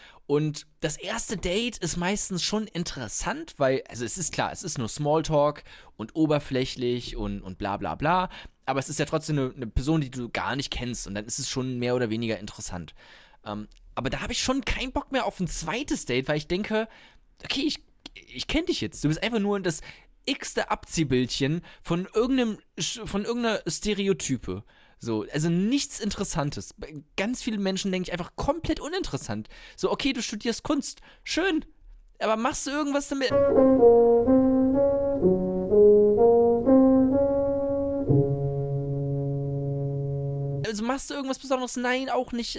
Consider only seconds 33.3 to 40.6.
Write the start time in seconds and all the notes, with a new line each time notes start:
33.30 C#4
33.55 C4
33.78 A#3
34.25 C4
34.73 C#4
35.22 F#3
35.69 G#3
36.17 A#3
36.65 C4
37.10 C#4
38.09 C#3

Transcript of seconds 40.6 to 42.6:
Also machst du irgendwas Besonderes? Nein, auch nicht.